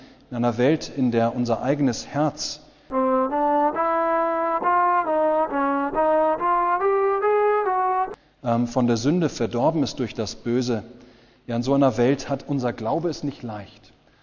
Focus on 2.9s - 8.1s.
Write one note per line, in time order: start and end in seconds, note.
2.90 3.29 C4
3.29 3.73 D4
3.75 4.62 E4
4.63 5.05 F4
5.05 5.48 D#4
5.49 5.93 C#4
5.95 6.38 D#4
6.39 6.80 F4
6.80 7.21 G4
7.21 7.65 G#4
7.65 8.08 F#4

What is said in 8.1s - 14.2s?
ähm, von der Sünde verdorben ist durch das Böse, ja, in so einer Welt hat unser Glaube es nicht leicht.